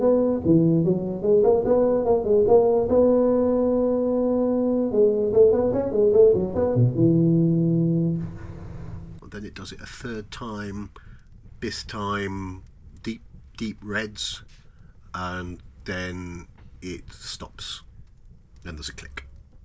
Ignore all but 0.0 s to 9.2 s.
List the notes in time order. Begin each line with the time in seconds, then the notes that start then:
0.00 B3
0.45 E3
0.84 F#3
1.22 G#3
1.43 A#3
1.65 B3
2.05 A#3
2.24 G#3
2.47 A#3
2.88 B3
4.91 G#3
5.33 A3
5.52 B3
5.72 C#4
5.91 G#3
6.13 A3
6.34 F#3
6.55 B3
6.75 B2
6.95 E3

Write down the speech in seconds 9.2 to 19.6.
Then it does it a third time, this time deep, deep reds, and then it stops. Then there's a click.